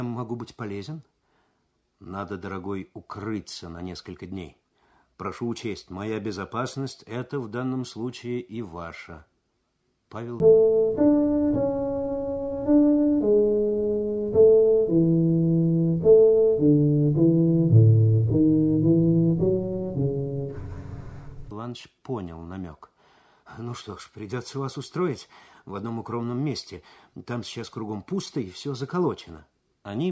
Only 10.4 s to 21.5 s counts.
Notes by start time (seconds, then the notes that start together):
10.40 A3
10.97 D4
11.53 C#4
12.66 D4
13.21 G#3
14.33 A3
14.88 E3
16.03 A3
16.58 D3
17.16 E3
17.70 A2
18.30 D#3
18.82 E3
19.39 F#3
19.95 C#3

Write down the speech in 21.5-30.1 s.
Иванович понял намек. Ну что ж, придется вас устроить в одном укромном месте. Там сейчас кругом пусто и все заколочено. Они